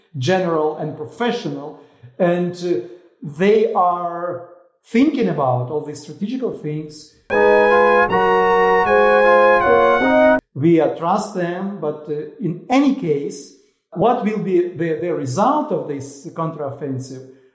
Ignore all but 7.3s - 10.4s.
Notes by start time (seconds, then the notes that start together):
7.30 G#3 D#4 B4 G#5
7.70 F4
8.09 F#3 F#4 A#4 A#5
8.84 G#3 C5 G#5
9.23 F4
9.60 A#3 C#5 F#5
9.99 C4 D#4 D#5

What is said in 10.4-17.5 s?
We trust them, but uh, in any case, what will be the, the result of this counteroffensive?